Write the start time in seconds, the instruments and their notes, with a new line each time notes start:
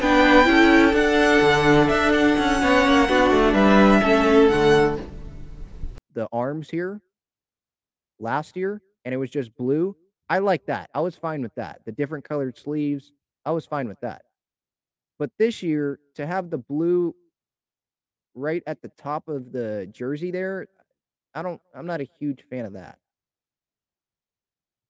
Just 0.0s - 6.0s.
0.00 cello B3, viola D4, violin B4 G5
0.44 cello C#4, viola E4
0.50 violin A4
0.93 cello D4, viola D4, violin F#5
1.41 cello D3
1.88 cello D4, violin E5
2.13 violin F#5
2.38 cello C#4
2.59 cello B3, viola C#4, violin C#5
2.85 cello A#3
3.08 cello B3, viola D4, violin F#4
3.31 cello A3
3.53 cello G3, violin B4 E5
4.01 cello A3, viola C#4, violin A4
4.47 cello D3, viola A3, violin F#5